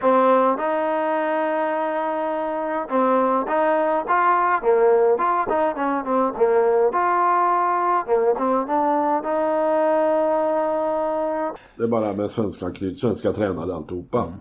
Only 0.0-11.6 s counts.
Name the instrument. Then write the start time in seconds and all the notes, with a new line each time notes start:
trombone
0.01 C4
0.57 D#4
2.88 C4
3.47 D#4
4.08 F4
4.62 A#3
5.18 F4
5.49 D#4
5.75 C#4
6.04 C4
6.36 A#3
6.92 F4
8.06 A#3
8.38 C4
8.66 D4
9.23 D#4